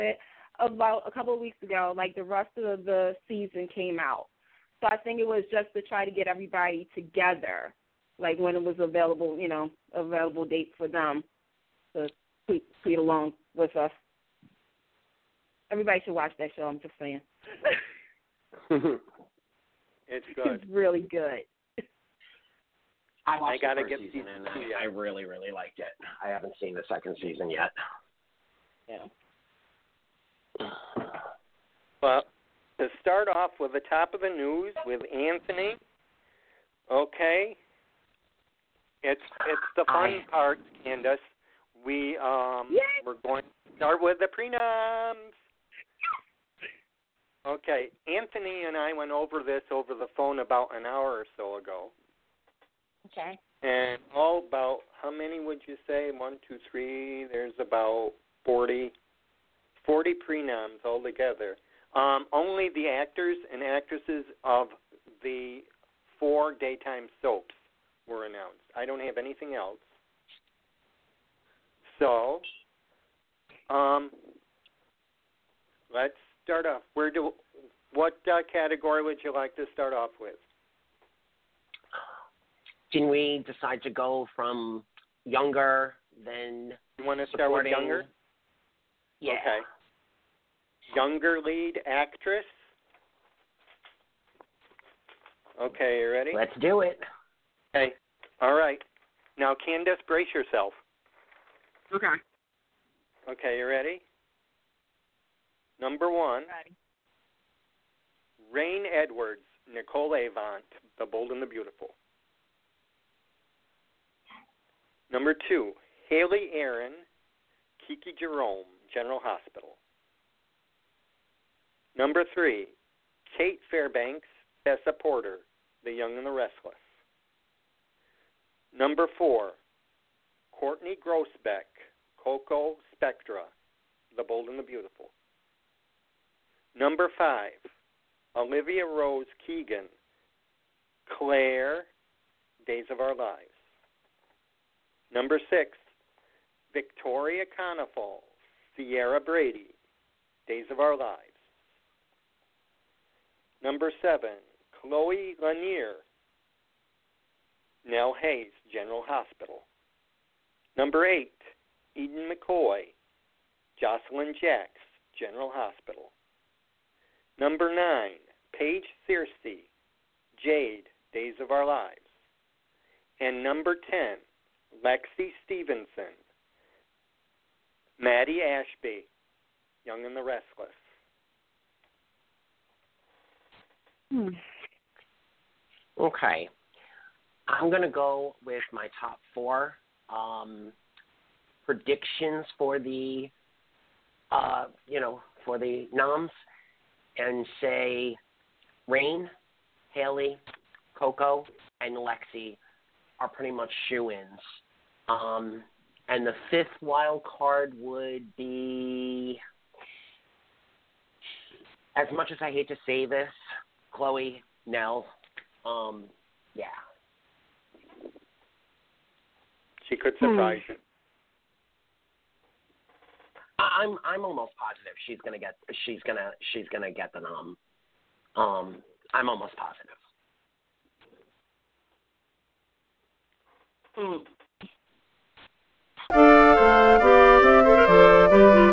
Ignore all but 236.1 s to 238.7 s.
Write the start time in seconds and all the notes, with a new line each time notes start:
236.10 D4 A4 D5 F5
236.55 A3 C5
236.99 B3 G4 D5
237.41 C4 E5
237.64 A4 C5
237.76 A#4
237.86 F3 A4 D5
238.30 G3 G4 B4
238.52 F4